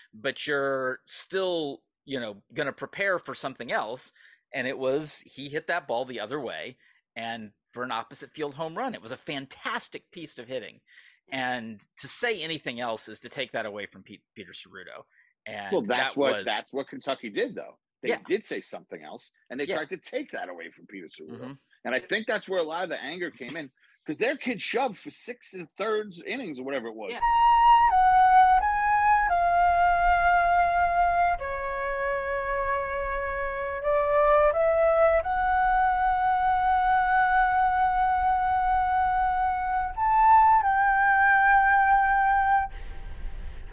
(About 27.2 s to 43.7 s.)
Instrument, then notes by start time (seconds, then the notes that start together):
flute
27.20 A#5
27.89 F#5
28.60 G#5
29.29 F5
31.38 C#5
33.82 D5
34.52 E5
35.22 F#5
39.95 A5
40.62 G5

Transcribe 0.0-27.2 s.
but you're still you know going to prepare for something else. And it was he hit that ball the other way, and for an opposite field home run. It was a fantastic piece of hitting. And to say anything else is to take that away from Pete, Peter Serruto. And Well, that's that what was, that's what Kentucky did, though. They Yeah. did say something else, and they Yeah. tried to take that away from Peter Serruto. Mhm. And I think that's where a lot of the anger came in because their kid shoved for six and thirds innings or whatever it was, Yeah.